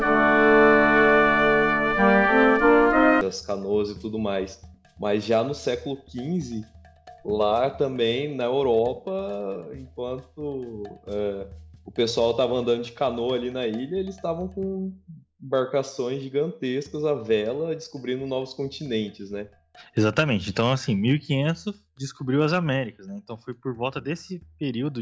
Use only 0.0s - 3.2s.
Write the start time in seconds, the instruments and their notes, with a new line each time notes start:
0.00 bassoon D3, saxophone A3, oboe F#4, trumpet D5
1.95 bassoon G3, saxophone A#3, oboe G4
2.26 bassoon A3, saxophone C4
2.59 bassoon A#3, saxophone D4, oboe F4
2.91 bassoon C4, saxophone D#4, trumpet D#5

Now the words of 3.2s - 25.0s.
as canoas e tudo mais. Mas já no século XV, lá também na Europa, enquanto é, o pessoal estava andando de canoa ali na ilha, eles estavam com embarcações gigantescas à vela, descobrindo novos continentes, né? Exatamente. Então, assim, 1500 descobriu as Américas, né? Então foi por volta desse período